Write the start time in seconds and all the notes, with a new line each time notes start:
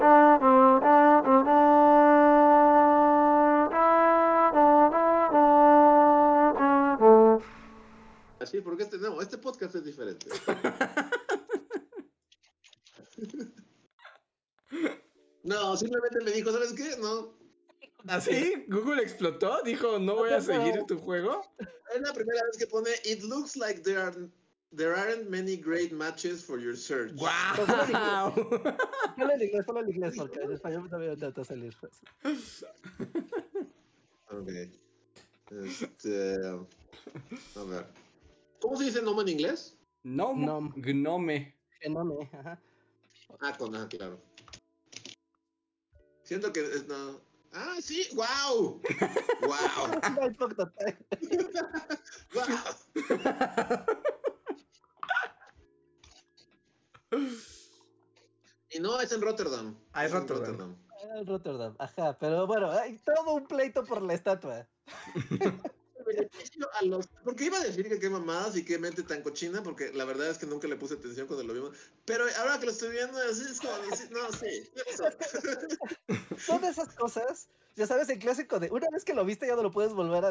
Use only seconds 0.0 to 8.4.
0.00 D4
0.40 C4
0.82 D4
1.24 C4
1.44 D4
3.71 E4
4.53 D4
4.91 E4
5.31 D4
6.58 C#4
6.98 A3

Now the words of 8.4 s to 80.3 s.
decir porque este no, este podcast es diferente. No, simplemente me dijo, ¿sabes qué? No, ¿Así? ¿Google explotó? Dijo, no voy a seguir tu juego. Es la primera vez que pone It looks like there are there aren't many great matches for your search. ¡Guau! Solo en inglés, solo en inglés, porque en español también te va a salir. Ok. Este, a ver. ¿Cómo se dice nombre en inglés? Gnome. Nom. Gnome. Genome, ajá. Ah, con A, claro. Siento que es no. Ah, sí, wow. Wow. Wow. Y no, es en Rotterdam. Ah, es en Rotterdam. Ah, Rotterdam, ajá, pero bueno, hay todo un pleito por la estatua. beneficio a los. Porque iba a decir que qué mamadas y qué mente tan cochina, porque la verdad es que nunca le puse atención cuando lo vimos. Pero ahora que lo estoy viendo, así es como. decir, No, sí. Son esas cosas, ya sabes, el clásico de una vez que lo viste ya no lo puedes volver a